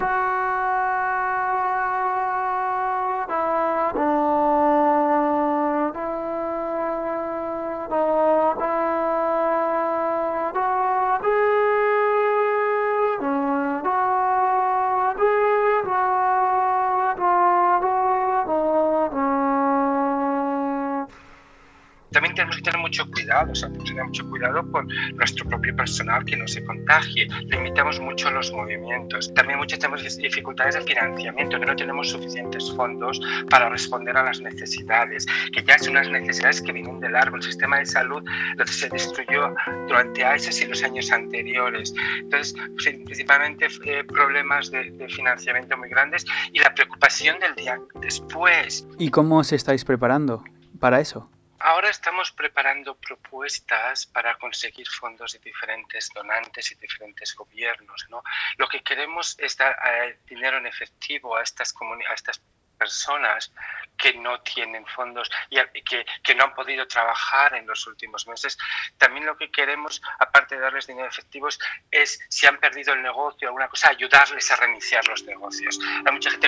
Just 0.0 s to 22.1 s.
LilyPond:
\new Staff \with { instrumentName = "trombone" } { \time 4/4 \tempo 4 = 91 fis'1~ | fis'4 e'4 d'2~ | d'4 e'2. | dis'4 e'2. |
fis'4 gis'2. | cis'4 fis'2 gis'4 | fis'2 f'4 fis'4 | dis'4 cis'2. | }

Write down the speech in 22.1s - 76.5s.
también tenemos que tener mucho cuidado, o sea, tenemos que tener mucho cuidado por nuestro propio personal que no se contagie. Limitamos mucho los movimientos. También muchas tenemos dificultades de financiamiento, que no tenemos suficientes fondos para responder a las necesidades, que ya son unas necesidades que vienen de largo. El sistema de salud lo que se destruyó durante ISIS y los años anteriores. Entonces, principalmente eh, problemas de, de, financiamiento muy grandes y la preocupación del día después. ¿Y cómo os estáis preparando para eso? Ahora estamos preparando propuestas para conseguir fondos de diferentes donantes y diferentes gobiernos. ¿no? Lo que queremos es dar eh, dinero en efectivo a estas, a estas personas que no tienen fondos y que, que, no han podido trabajar en los últimos meses. También lo que queremos, aparte de darles dinero efectivos, es si han perdido el negocio alguna cosa, ayudarles a reiniciar los negocios. Hay mucha gente